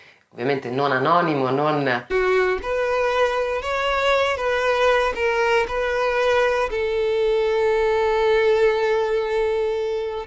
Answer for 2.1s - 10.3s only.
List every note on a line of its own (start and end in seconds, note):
2.10 2.58 F#4
2.62 3.62 B4
3.62 4.36 C#5
4.36 5.13 B4
5.15 5.66 A#4
5.68 6.69 B4
6.70 10.26 A4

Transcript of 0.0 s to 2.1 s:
ovviamente non anonimo, non,